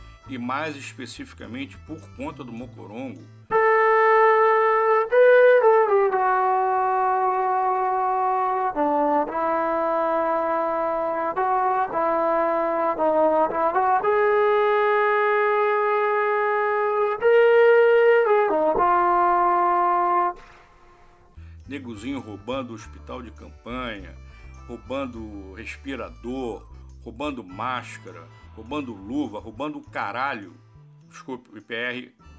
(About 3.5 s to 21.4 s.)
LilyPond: \new Staff \with { instrumentName = "trombone" } { \time 4/4 \tempo 4 = 114 a'2. b'4 | a'8 g'8 fis'2.~ | fis'2 d'4 e'4~ | e'2. fis'4 |
e'2 dis'4 e'8 fis'8 | gis'1~ | gis'2 ais'2 | gis'8 dis'8 f'2. | }